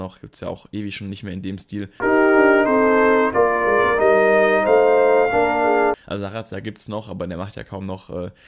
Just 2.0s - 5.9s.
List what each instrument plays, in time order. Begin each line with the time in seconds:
2.00 tuba D#4, trombone D#4, horn G4, trumpet A#4
2.35 tuba D4
2.65 tuba C4, horn A4, trumpet C5
3.33 tuba A#3, trombone F4, horn A#4, trumpet D5
3.65 tuba G#3
3.83 tuba A#3
3.96 tuba G3, trombone D#4, trumpet D#5
4.62 tuba A3, horn C5, trumpet F5
5.31 tuba A#3, trombone D4, horn A#4
5.63 horn G#4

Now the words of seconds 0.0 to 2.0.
noch, gibt's ja auch ewig schon nicht mehr in dem Stil.